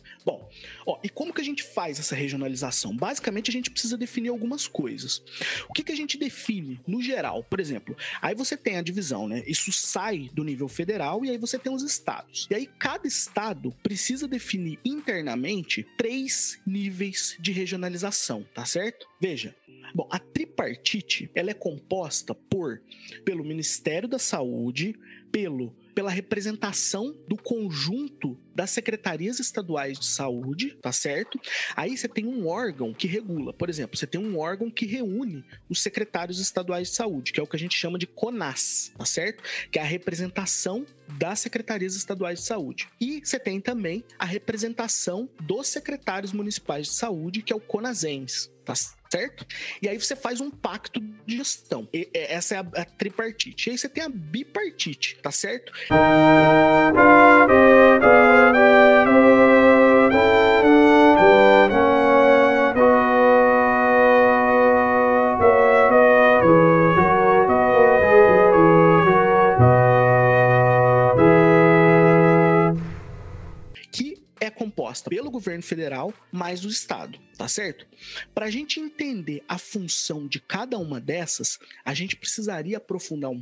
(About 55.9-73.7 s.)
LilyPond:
<<
  \new Staff \with { instrumentName = "trumpet" } { \time 4/4 \tempo 4 = 114 g''2 f''4 dis''4 | f''4 g''4 e''2 | g''4 fis''4 g''4 fis''4~ | fis''4 dis''2.~ |
dis''2 e''4 dis''4 | cis''2 dis''2 | cis''2 dis''2~ | dis''4 e''2. | }
  \new Staff \with { instrumentName = "horn" } { \time 4/4 ais'2 b'4 c''4 | d''8 c''8 d''4 c''2 | a'2 b'4 cis''4~ | cis''4 b'2.~ |
b'2 cis''4 b'4~ | b'4 ais'4 b'2~ | b'4 ais'4 b'2~ | b'1 | }
  \new Staff \with { instrumentName = "trombone" } { \time 4/4 dis'2 f'4 g'4 | gis'4 g'2. | e'4 d'2 cis'4~ | cis'4 fis'2.~ |
fis'1 | gis'4 fis'2 gis'4~ | gis'4 fis'2.~ | fis'4 gis'2. | }
  \new Staff \with { instrumentName = "tuba" } { \time 4/4 dis4 dis'4 d'4 c'4 | b2 c'2 | cis'4 d'4 g4 ais4~ | ais4 b2.~ |
b2 ais4 b4 | e4 fis4 b8 ais8 gis8 fis8 | e4 fis4 b,2~ | b,4 e2. | }
>>